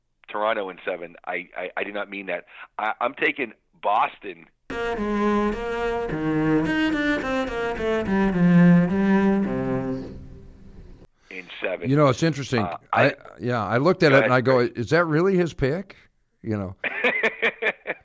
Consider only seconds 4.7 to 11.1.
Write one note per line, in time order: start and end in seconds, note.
4.70 4.97 A#3
4.97 5.53 G#3
5.53 6.09 A#3
6.11 6.65 D#3
6.65 6.93 D#4
6.93 7.21 D4
7.21 7.47 C4
7.47 7.75 A#3
7.77 8.05 A3
8.06 8.32 G3
8.32 8.88 F3
8.88 9.44 G3
9.45 10.01 C3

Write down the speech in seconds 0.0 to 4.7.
Toronto in seven. I, I I did not mean that. I, I'm taking Boston